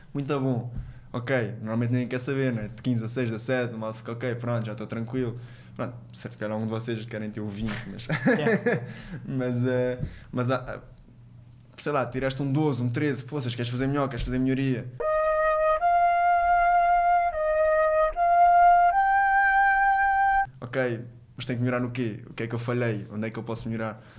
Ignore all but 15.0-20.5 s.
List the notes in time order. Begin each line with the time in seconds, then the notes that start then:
15.00 D#5
15.80 F5
17.32 D#5
18.15 F5
18.91 G5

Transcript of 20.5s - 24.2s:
ok, mas tenho que melhorar no quê? O que é que eu falhei? Onde é que eu posso melhorar?